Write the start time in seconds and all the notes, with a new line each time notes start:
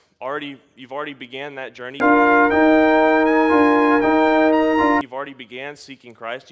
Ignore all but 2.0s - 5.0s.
2.00 D4 F4 A#4 F5
2.50 D#4 G5
3.25 G#5
3.49 D4 F4
4.01 D#4 G5
4.52 A#5
4.78 D4 F4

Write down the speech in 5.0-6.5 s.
You've already began seeking Christ.